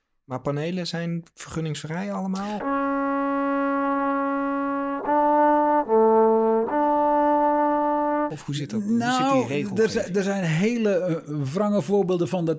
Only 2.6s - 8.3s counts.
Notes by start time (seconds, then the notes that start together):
2.60 C#4
5.05 D4
5.85 A3
6.69 D4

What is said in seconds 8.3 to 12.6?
Of hoe zit dat? Nou, hoe zit die nou, er, zijn, er zijn hele uh, wrange voorbeelden van dat